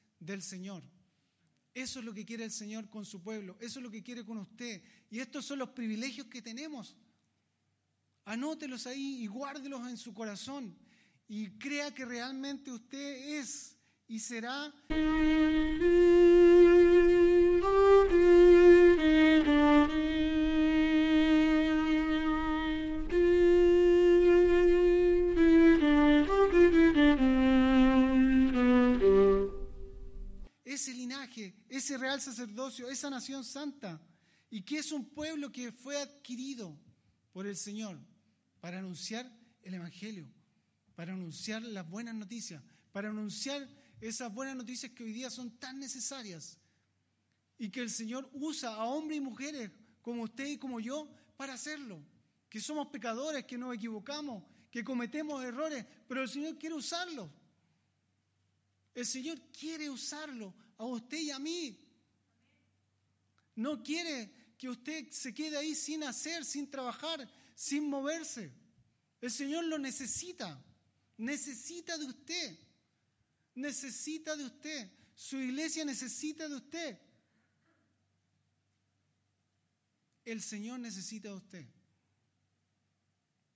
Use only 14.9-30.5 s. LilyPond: \new Staff \with { instrumentName = "viola" } { \time 4/4 \tempo 4 = 132 dis'2 f'2~ | f'2 g'4 f'4~ | f'4 dis'4 d'4 dis'4~ | dis'1~ |
dis'2 f'2~ | f'2. e'4 | d'4 g'8 f'8 e'8 d'8 c'4~ | c'2 b4 g4 | }